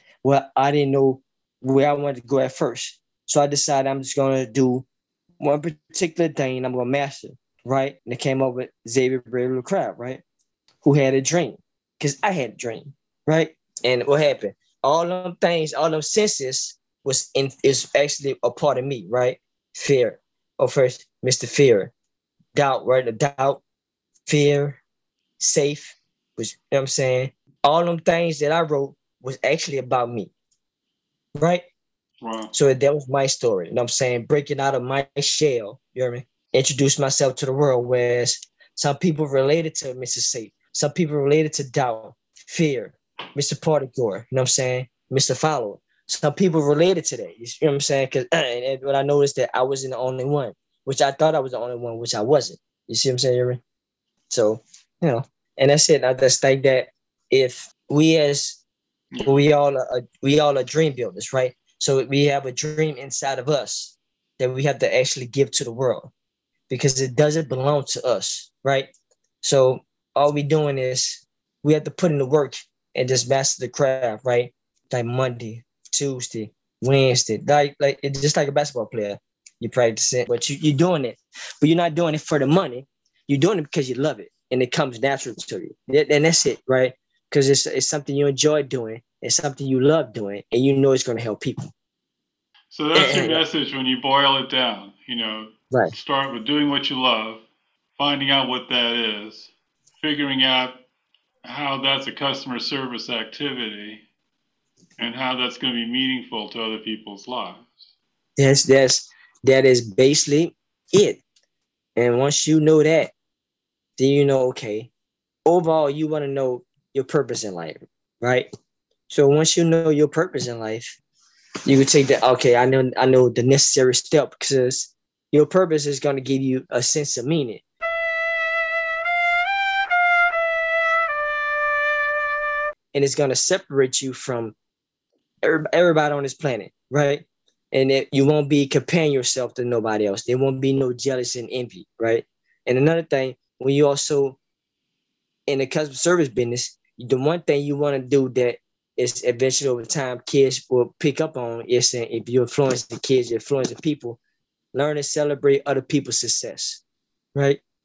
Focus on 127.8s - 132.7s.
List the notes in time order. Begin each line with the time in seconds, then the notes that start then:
127.81 E5
129.04 F5
129.45 G5
129.89 F5
130.31 E5
131.08 D5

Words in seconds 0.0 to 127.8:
Well, I didn't know where I wanted to go at first. So I decided I'm just gonna do one particular thing I'm gonna master, right? And it came up with Xavier Brave Crab, right? Who had a dream. Because I had a dream, right? And what happened? all them things, all them senses was in is actually a part of me, right? Fear. Oh, first, Mr. Fear. Doubt, right? The doubt, fear, safe, which you know what I'm saying? All them things that I wrote was actually about me. Right? Wow. So that was my story. You know what I'm saying? Breaking out of my shell, you hear me? Introduce myself to the world, whereas some people related to Mr. Safe, some people related to doubt, fear, Mr. Particore, you know what I'm saying? Mr. Follower. Some people related to that. You know what I'm saying? Cause and, and when I noticed that I wasn't the only one, which I thought I was the only one, which I wasn't. You see what I'm saying? So, you know, and that's it. I just think that if we as we all are we all are dream builders, right? So we have a dream inside of us that we have to actually give to the world because it doesn't belong to us, right? So all we doing is we have to put in the work and just master the craft, right? Like Monday, Tuesday, Wednesday, like like it's just like a basketball player. You practice it, but you, you're doing it, but you're not doing it for the money. You're doing it because you love it. And it comes natural to you. And that's it, right? Because it's it's something you enjoy doing, it's something you love doing, and you know it's going to help people. So that's your message when you boil it down. You know, Right. start with doing what you love, finding out what that is, figuring out how that's a customer service activity, and how that's going to be meaningful to other people's lives. That's that's that is basically it. And once you know that, then you know, okay, overall you want to know your purpose in life, right? So once you know your purpose in life, you can take that, okay, I know I know the necessary step because your purpose is going to give you a sense of meaning